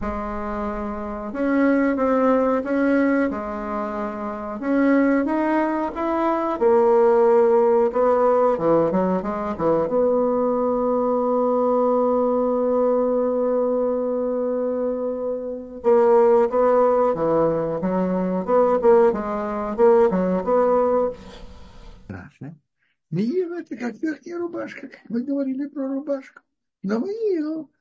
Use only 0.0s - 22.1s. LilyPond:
\new Staff \with { instrumentName = "bassoon" } { \time 4/4 \tempo 4 = 91 gis2 cis'4 c'4 | cis'4 gis2 cis'4 | dis'4 e'4 ais2 | b4 e8 fis8 gis8 e8 b4~ |
b1~ | b1 | ais4 b4 e4 fis4 | b8 ais8 gis4 ais8 fis8 b4 | }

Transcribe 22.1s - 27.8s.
Раши, Меил это как верхняя рубашка, как мы говорили про рубашку. Но Меил,